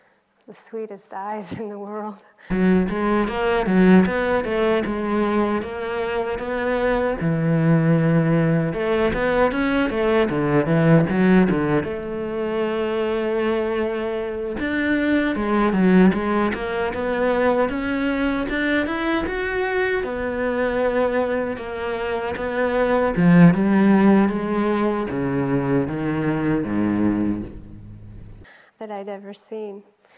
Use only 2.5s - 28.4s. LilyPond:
\new Staff \with { instrumentName = "cello" } { \time 4/4 \tempo 4 = 77 fis8 gis8 ais8 fis8 b8 a8 gis4 | ais4 b4 e2 | a8 b8 cis'8 a8 d8 e8 fis8 d8 | a2.~ a8 d'8~ |
d'8 gis8 fis8 gis8 ais8 b4 cis'8~ | cis'8 d'8 e'8 fis'4 b4.~ | b8 ais4 b4 f8 g4 | gis4 cis4 dis4 gis,4 | }